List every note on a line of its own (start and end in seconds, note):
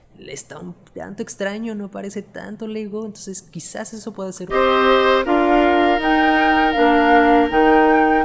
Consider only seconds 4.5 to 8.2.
4.50 5.25 C4
4.50 5.25 G4
4.50 5.25 C5
4.50 5.23 D#5
5.25 5.98 D4
5.25 6.00 F4
5.25 8.24 A#4
5.25 6.01 F5
5.98 6.73 D#4
5.98 6.74 D#4
5.98 6.71 G5
6.71 7.51 A#3
6.71 7.49 D4
6.71 7.46 F5
7.49 8.24 D#3
7.49 8.24 D#4
7.49 8.24 G5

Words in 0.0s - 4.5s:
está un tanto extraño, no parece tanto Lego, entonces quizás eso pueda ser